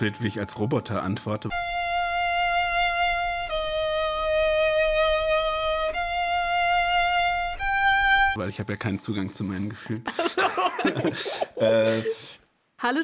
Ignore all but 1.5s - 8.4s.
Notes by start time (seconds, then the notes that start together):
1.50 F5
3.49 D#5
5.93 F5
7.58 G5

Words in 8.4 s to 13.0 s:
weil ich habe ja keinen Zugang zu meinen Gefühlen. äh, Hallo